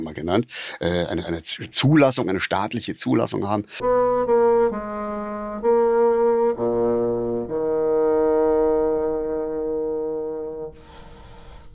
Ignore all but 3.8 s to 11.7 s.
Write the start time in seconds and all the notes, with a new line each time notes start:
3.80 B3
4.26 A#3
4.70 G#3
5.62 A#3
6.56 A#2
7.48 D#3